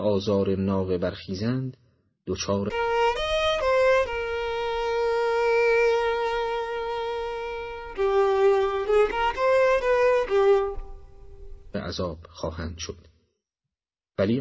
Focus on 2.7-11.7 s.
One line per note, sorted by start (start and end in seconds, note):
2.70 3.16 A#4
3.16 3.60 D#5
3.60 4.06 C5
4.06 7.95 A#4
7.96 8.86 G4
8.86 9.09 G#4
9.11 9.33 A#4
9.35 9.81 C5
9.81 10.27 B4
10.28 10.74 G4